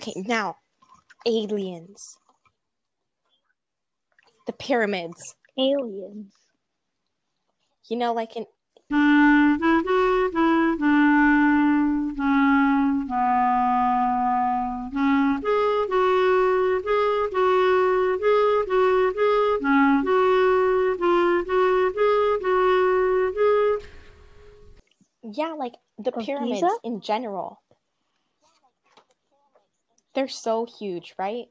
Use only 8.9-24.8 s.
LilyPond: \new Staff \with { instrumentName = "clarinet" } { \time 4/4 \tempo 4 = 129 d'4. e'8 fis'4 e'4 | d'2. cis'4~ | cis'4 b2.~ | b4 cis'4 gis'4 fis'4~ |
fis'4 gis'4 fis'2 | gis'4 fis'4 gis'4 cis'4 | fis'2 f'4 fis'4 | gis'4 fis'2 gis'4 | }